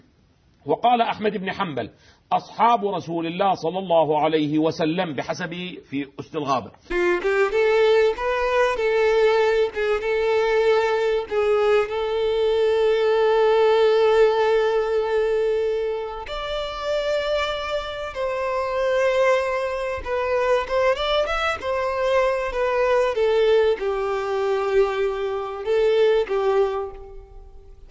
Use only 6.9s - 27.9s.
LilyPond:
\new Staff \with { instrumentName = "violin" } { \time 4/4 \tempo 4 = 96 f'8 g'8 a'4 b'4 a'4~ | a'8 gis'8 a'2 gis'4 | a'1~ | a'2. d''4~ |
d''2 c''2~ | c''4 b'4 c''8 d''8 e''8 c''8~ | c''4 b'4 a'4 g'4~ | g'2 a'4 g'4 | }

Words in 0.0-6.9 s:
وقال أحمد بن حنبل أصحاب رسول الله صلى الله عليه وسلم بحسب في استلغابه